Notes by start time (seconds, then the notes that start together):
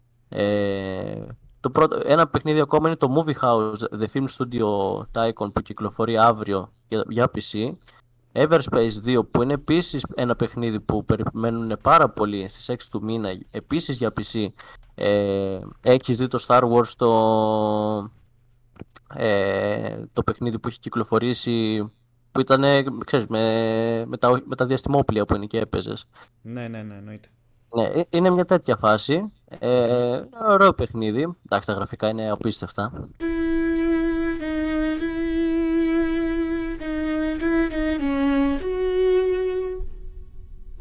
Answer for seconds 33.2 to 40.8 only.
33.20 E4
34.39 D#4
34.99 E4
36.79 D#4
37.40 E4
37.71 D#4
37.99 C#4
38.60 F#4